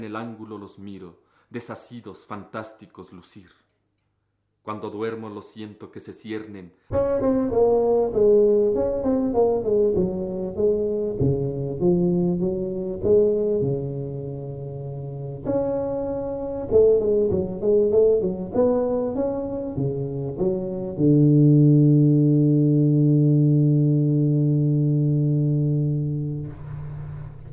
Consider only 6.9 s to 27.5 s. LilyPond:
\new Staff \with { instrumentName = "tuba" } { \time 4/4 \tempo 4 = 98 cis'8 c'8 ais4 gis4 cis'8 c'8 | ais8 gis8 fis4 gis4 cis4 | f4 fis4 gis4 cis4~ | cis2 cis'2 |
a8 gis8 fis8 gis8 a8 fis8 b4 | cis'4 cis4 fis4 d4~ | d1~ | d1 | }